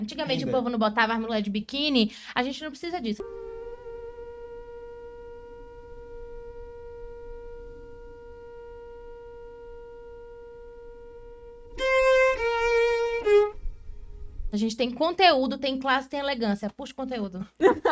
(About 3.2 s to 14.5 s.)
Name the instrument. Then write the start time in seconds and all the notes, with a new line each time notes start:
violin
3.20 A#4
11.78 C5
12.37 A#4
13.23 G#4